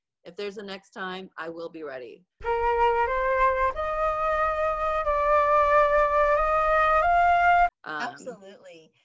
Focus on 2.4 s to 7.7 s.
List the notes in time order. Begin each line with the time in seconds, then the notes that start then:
2.44 A#4
3.06 C5
3.74 D#5
5.04 D5
6.36 D#5
7.02 F5